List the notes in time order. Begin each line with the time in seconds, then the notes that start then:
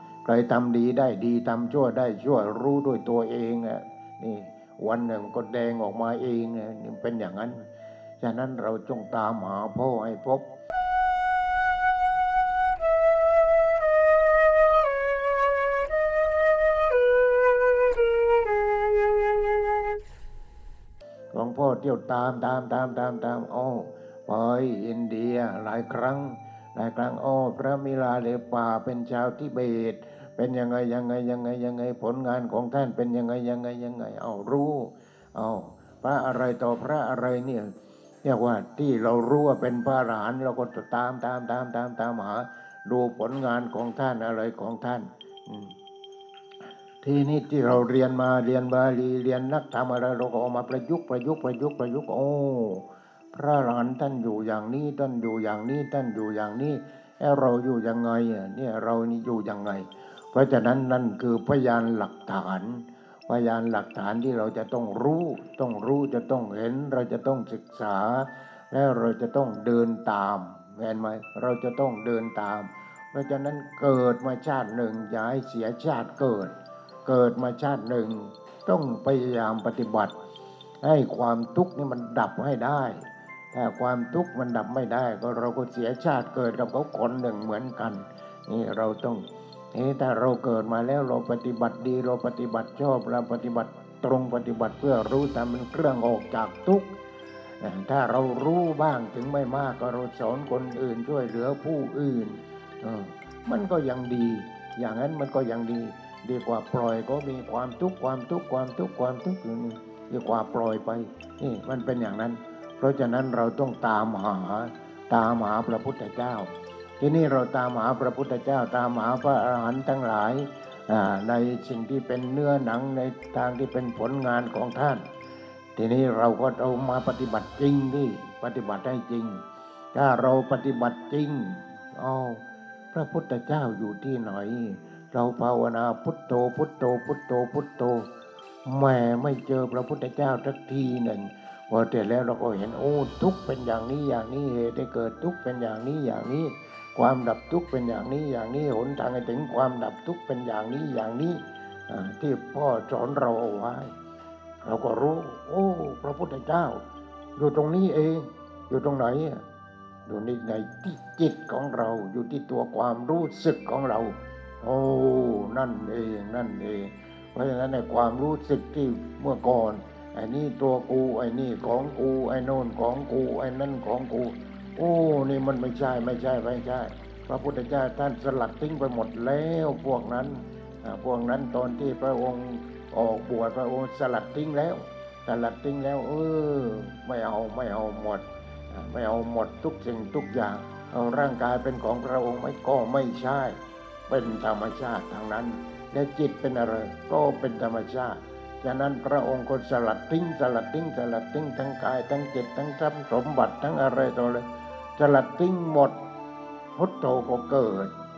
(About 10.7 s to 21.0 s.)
10.70 F#5
12.77 E5
13.80 D#5
14.84 C#5
15.88 D#5
16.91 B4
17.95 A#4
18.45 G#4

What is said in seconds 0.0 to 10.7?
ใครทำดีได้ดีทำชั่วได้ชั่วรู้ด้วยตัวเองอะนี่วันหนึ่งก็แดงออกมาเองนี่เป็นอย่างนั้นฉะนั้นเราจงตามหาพ่อให้พบ